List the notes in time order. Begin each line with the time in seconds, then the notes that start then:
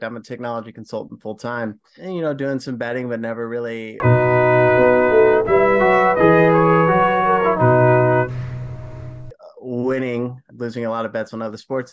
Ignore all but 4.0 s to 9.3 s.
4.00 B2 D#4 F#4 B4
4.77 B3
5.10 A3
5.45 G3 E4 B4 E5
5.79 F#3 F#4
6.15 E3 G#4 D#5
6.53 C#5
6.87 F#3 F#4
7.25 A#4
7.44 E4
7.56 B2 D#4 F#4 B4